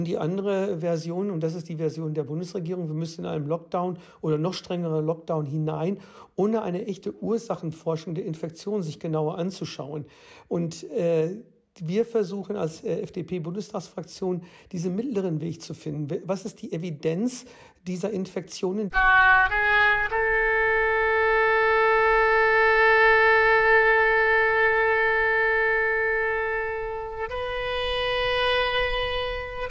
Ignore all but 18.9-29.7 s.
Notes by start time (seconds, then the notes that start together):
18.93 F#4
19.49 G#4
20.10 A4
27.29 B4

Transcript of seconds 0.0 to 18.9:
die andere Version, und das ist die Version der Bundesregierung, wir müssen in einem Lockdown oder noch strengere Lockdown hinein, ohne eine echte Ursachenforschung der Infektion sich genauer anzuschauen. Und äh, wir versuchen als äh, FDP-Bundestagsfraktion diesen mittleren Weg zu finden. Was ist die Evidenz dieser Infektionen,